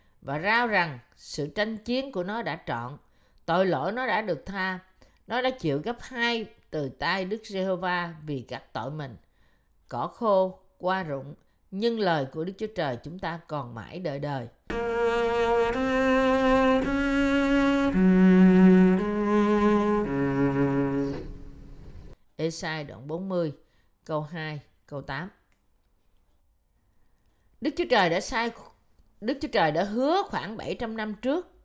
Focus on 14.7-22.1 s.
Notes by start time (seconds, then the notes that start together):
14.70 A#3
15.74 C4
16.84 C#4
17.93 F#3
18.98 G#3
20.05 C#3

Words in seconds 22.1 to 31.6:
Esai đoạn 40, câu 2, câu 8. Đức Chúa Trời đã sai Đức Chúa Trời đã hứa khoảng 700 năm trước